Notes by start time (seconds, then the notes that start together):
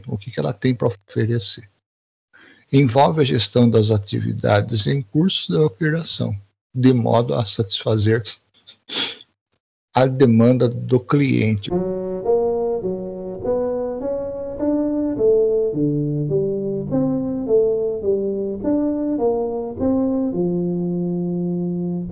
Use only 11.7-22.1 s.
11.70 F#3
12.24 A#3
12.82 F#3
13.44 B3
14.00 C#4
14.59 D4
15.17 A3
15.73 D3
16.29 G3
16.90 C4
17.46 A3
18.02 G3
18.63 D4
19.18 A#3
19.79 C4
20.32 F3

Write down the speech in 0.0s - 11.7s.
o que, que ela tem para oferecer. Envolve a gestão das atividades em curso da operação, de modo a satisfazer a demanda do cliente.